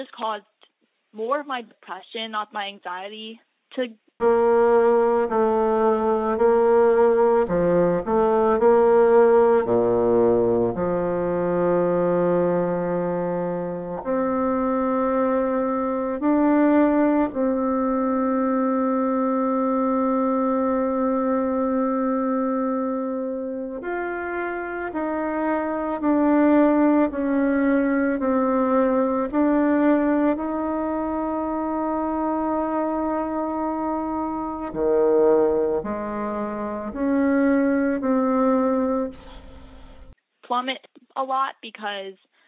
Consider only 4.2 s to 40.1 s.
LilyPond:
\new Staff \with { instrumentName = "bassoon" } { \time 4/4 \tempo 4 = 55 ais4 a4 ais4 f8 a8 | ais4 ais,4 f2~ | f4 c'2 d'4 | c'1~ |
c'2 f'4 dis'4 | d'4 cis'4 c'4 d'4 | dis'1 | dis4 gis4 cis'4 c'4 | }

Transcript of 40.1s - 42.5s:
plummet a lot because